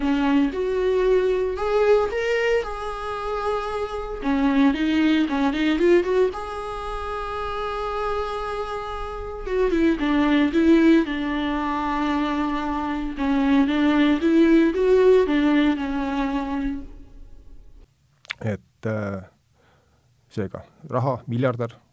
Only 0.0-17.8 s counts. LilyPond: \new Staff \with { instrumentName = "viola" } { \time 4/4 \tempo 4 = 114 cis'4 fis'2 gis'4 | ais'4 gis'2. | cis'4 dis'4 cis'8 dis'8 f'8 fis'8 | gis'1~ |
gis'2 fis'8 e'8 d'4 | e'4 d'2.~ | d'4 cis'4 d'4 e'4 | fis'4 d'4 cis'2 | }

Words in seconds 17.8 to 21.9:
et seega raha, miljardär,